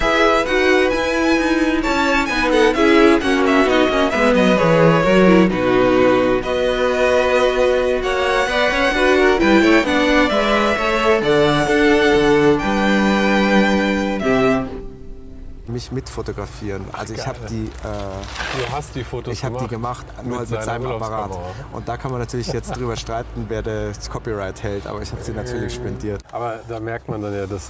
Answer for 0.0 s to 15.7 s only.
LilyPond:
<<
  \new Staff \with { instrumentName = "violin" } { \time 4/4 \tempo 4 = 131 e''4 fis''4 gis''2 | a''4 gis''8 fis''8 e''4 fis''8 e''8 | dis''4 e''8 dis''8 cis''2 | b'2 dis''2~ |
dis''4. fis''2~ fis''8~ | fis''8 g''4 fis''4 e''4.~ | e''8 fis''2. g''8~ | g''2. e''4 | }
  \new Staff \with { instrumentName = "violin" } { \time 4/4 b'1 | cis''4 b'8 a'8 gis'4 fis'4~ | fis'4 b'2 ais'4 | fis'2 b'2~ |
b'4. cis''4 d''8 cis''8 b'8 | ais'8 b'8 cis''8 d''2 cis''8~ | cis''8 d''4 a'2 b'8~ | b'2. g'4 | }
  \new Staff \with { instrumentName = "viola" } { \time 4/4 gis'4 fis'4 e'2~ | e'4 dis'4 e'4 cis'4 | dis'8 cis'8 b4 gis'4 fis'8 e'8 | dis'2 fis'2~ |
fis'2~ fis'8 b'4 fis'8~ | fis'8 e'4 d'4 b'4 a'8~ | a'4. d'2~ d'8~ | d'2. c'4 | }
  \new Staff \with { instrumentName = "cello" } { \time 4/4 e'4 dis'4 e'4 dis'4 | cis'4 b4 cis'4 ais4 | b8 ais8 gis8 fis8 e4 fis4 | b,2 b2~ |
b4. ais4 b8 cis'8 d'8~ | d'8 g8 a8 b4 gis4 a8~ | a8 d4 d'4 d4 g8~ | g2. c4 | }
>>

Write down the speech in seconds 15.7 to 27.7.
mich mitfotografieren. Also ich habe die. Äh, du hast die Fotos Ich habe die gemacht, nur mit, mit seinem Apparat. Und da kann man natürlich jetzt drüber streiten, wer das Copyright hält, aber ich habe sie natürlich spendiert. Aber da merkt man dann ja, dass.